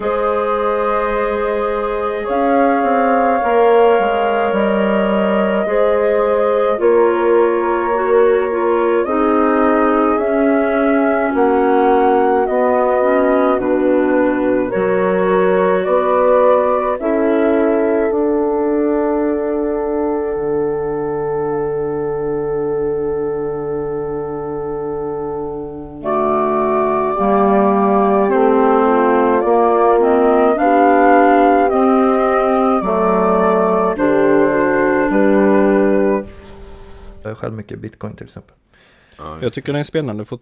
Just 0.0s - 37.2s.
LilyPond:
<<
  \new Staff \with { instrumentName = "flute" } { \time 4/4 \tempo 4 = 53 dis''2 f''2 | dis''2 cis''2 | dis''4 e''4 fis''4 dis''4 | b'4 cis''4 d''4 e''4 |
fis''1~ | fis''2. d''4~ | d''4 c''4 d''8 dis''8 f''4 | dis''4 d''4 c''4 b'4 | }
  \new Staff \with { instrumentName = "horn" } { \time 4/4 c''2 cis''2~ | cis''4 c''4 ais'2 | gis'2 fis'2~ | fis'4 ais'4 b'4 a'4~ |
a'1~ | a'2. fis'4 | g'4. f'4. g'4~ | g'4 a'4 g'8 fis'8 g'4 | }
  \new Staff \with { instrumentName = "clarinet" } { \time 4/4 gis'2. ais'4~ | ais'4 gis'4 f'4 fis'8 f'8 | dis'4 cis'2 b8 cis'8 | d'4 fis'2 e'4 |
d'1~ | d'2. a4 | ais4 c'4 ais8 c'8 d'4 | c'4 a4 d'2 | }
  \new Staff \with { instrumentName = "bassoon" } { \time 4/4 gis2 cis'8 c'8 ais8 gis8 | g4 gis4 ais2 | c'4 cis'4 ais4 b4 | b,4 fis4 b4 cis'4 |
d'2 d2~ | d1 | g4 a4 ais4 b4 | c'4 fis4 d4 g4 | }
>>